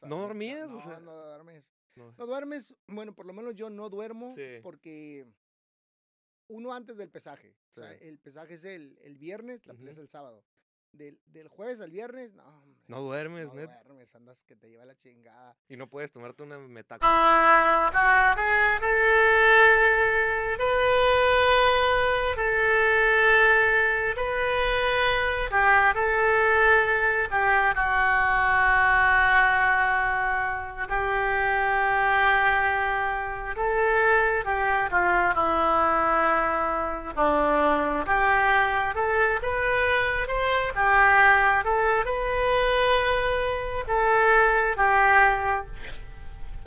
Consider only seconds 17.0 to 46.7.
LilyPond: \new Staff \with { instrumentName = "oboe" } { \time 4/4 \tempo 4 = 67 e'4 fis'8 gis'8 a'2 | b'2 a'2 | b'4. g'8 a'4. g'8 | fis'2.~ fis'8 g'8~ |
g'2~ g'8 a'4 g'8 | f'8 e'2 d'4 g'8~ | g'8 a'8 b'4 c''8 g'4 a'8 | b'2 a'4 g'4 | }